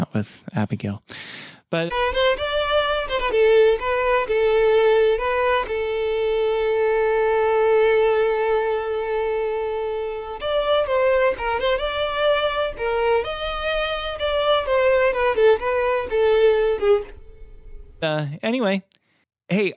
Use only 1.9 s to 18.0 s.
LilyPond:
\new Staff \with { instrumentName = "violin" } { \time 4/4 \tempo 4 = 127 b'8 c''8 d''4. c''16 b'16 a'4 | b'4 a'2 b'4 | a'1~ | a'1~ |
a'2 d''4 c''4 | ais'8 c''8 d''2 ais'4 | dis''2 d''4 c''4 | b'8 a'8 b'4 a'4. gis'8 | }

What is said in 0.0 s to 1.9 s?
out with Abigail. But